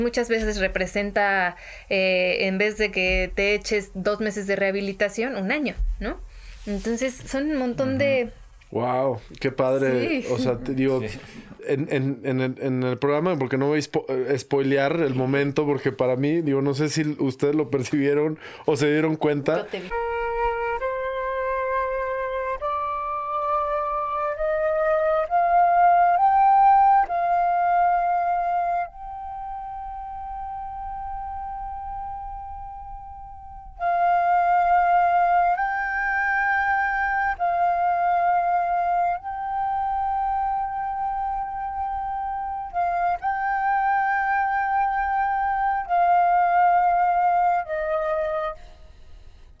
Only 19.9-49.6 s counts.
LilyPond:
\new Staff \with { instrumentName = "flute" } { \time 4/4 \tempo 4 = 67 ais'4 c''2 d''4~ | d''4 dis''4 f''4 g''4 | f''2 g''2~ | g''2.~ g''8 f''8~ |
f''4. g''2 f''8~ | f''4. g''2~ g''8~ | g''4. f''8 g''2~ | g''4 f''2 dis''4 | }